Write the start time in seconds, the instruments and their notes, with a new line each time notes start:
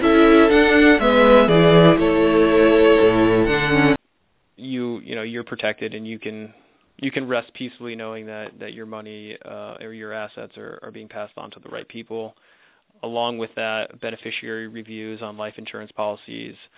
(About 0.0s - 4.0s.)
0.00 cello C#4, viola E4, violin A4 E5
0.49 viola D4, cello D4, violin F#5
0.99 cello G#3, viola B3, violin B4 E5
1.47 cello E3, violin G#4 D5
1.54 viola E4
1.97 cello A3, violin A4 C#5
3.00 cello A2
3.45 cello D3, viola D4, violin F#5
3.72 viola C#4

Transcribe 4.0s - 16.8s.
you you know you're protected and you can you can rest peacefully knowing that that your money uh, or your assets are, are being passed on to the right people along with that, beneficiary reviews on life insurance policies,